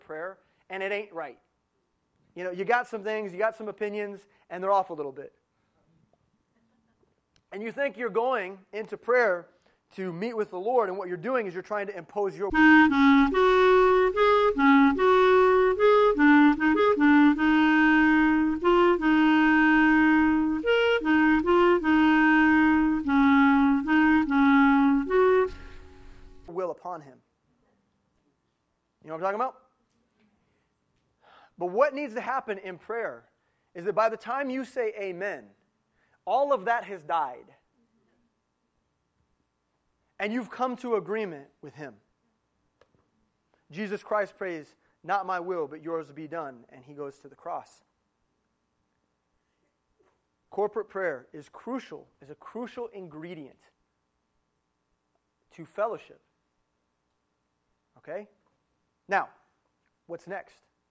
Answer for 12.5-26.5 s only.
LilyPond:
\new Staff \with { instrumentName = "clarinet" } { \time 4/4 \tempo 4 = 148 dis'4 cis'4 fis'2 | gis'4 cis'4 fis'2 | gis'4 d'4 dis'8 gis'8 d'4 | dis'2. f'4 |
dis'1 | ais'4 dis'4 f'4 dis'4~ | dis'2 cis'2 | dis'4 cis'2 fis'4 | }